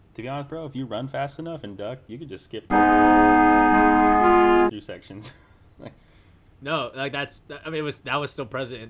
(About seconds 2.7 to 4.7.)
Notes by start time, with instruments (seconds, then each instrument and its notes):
2.70 bassoon G#2, clarinet B3 D#4, flute G#4
3.71 bassoon G#3
4.20 clarinet F4